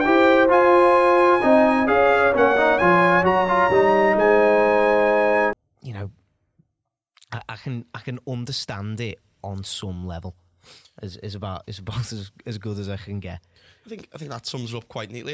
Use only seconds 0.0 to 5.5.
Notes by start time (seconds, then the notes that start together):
0.00 E4 G4 C5 G5
0.48 F4 G#5
1.41 C4 D#4 D#5
1.86 C#4 G#4 C#5 F5
2.33 A#3 C#4 F#5
2.56 D#4
2.78 F3 F4 G#5
3.23 F#3 F#4 A#5
3.48 F4
3.69 G3 D#4
4.15 G#3 C5 G#5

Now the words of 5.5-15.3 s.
you know, I, I can I can understand it on some level. Is is about is about as, as good as I can get. I think I think that sums it up quite neatly.